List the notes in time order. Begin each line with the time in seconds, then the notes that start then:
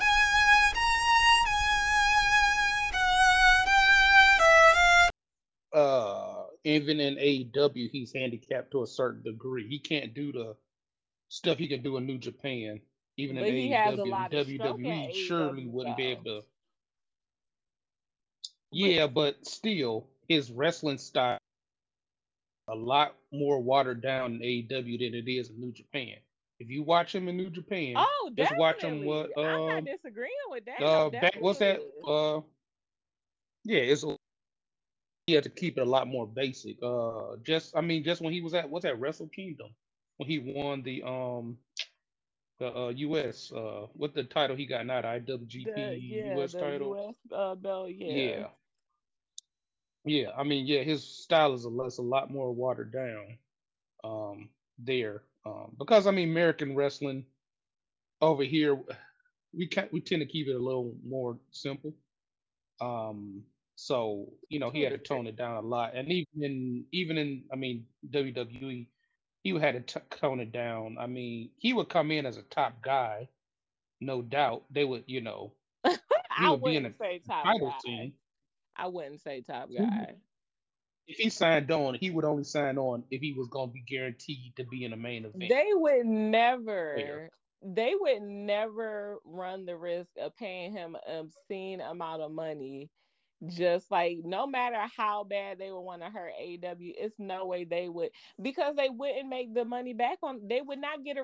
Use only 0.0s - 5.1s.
0.00 G#5
0.75 A#5
1.45 G#5
2.93 F#5
3.66 G5
4.39 E5
4.73 F5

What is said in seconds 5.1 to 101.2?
uh even in AEW, he's handicapped to a certain degree. He can't do the stuff he can do in New Japan, even but in AEW. WWE surely wouldn't be able to. Yeah, but still, his wrestling style a lot more watered down in AEW than it is in New Japan. If you watch him in New Japan, oh, definitely. just watch him. What? Um, I'm not um, disagreeing with that. Uh, back, what's that? Uh, yeah, it's a, he had to keep it a lot more basic. Uh, just I mean, just when he was at what's that Wrestle Kingdom when he won the um the uh, U.S. Uh, what the title he got? Not IWGP the, yeah, U.S. title. US, uh, belt, yeah. Yeah. Yeah, I mean, yeah, his style is a, less, a lot more watered down um, there um, because I mean, American wrestling over here, we can we tend to keep it a little more simple. Um, so you know, he had to tone it down a lot, and even in, even in I mean WWE, he had to t- tone it down. I mean, he would come in as a top guy, no doubt. They would, you know, I would be in a say top title guy. team. I wouldn't say top mm-hmm. guy. If he signed on, he would only sign on if he was going to be guaranteed to be in the main event. They would never. They would never run the risk of paying him an obscene amount of money just like no matter how bad they would want to hurt AEW, it's no way they would because they wouldn't make the money back on they would not get a